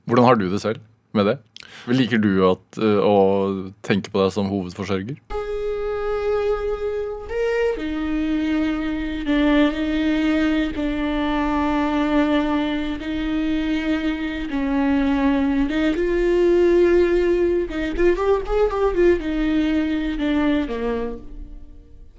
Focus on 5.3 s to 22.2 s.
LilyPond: \new Staff \with { instrumentName = "viola" } { \time 4/4 \tempo 4 = 121 gis'1 | ais'4 dis'2. | d'4 dis'2 d'4~ | d'2.~ d'8 dis'8~ |
dis'2~ dis'8 cis'4.~ | cis'4 dis'8 f'2~ f'8~ | f'4 dis'8 f'8 g'8 gis'8 g'8 f'8 | dis'2 d'4 ais4 | }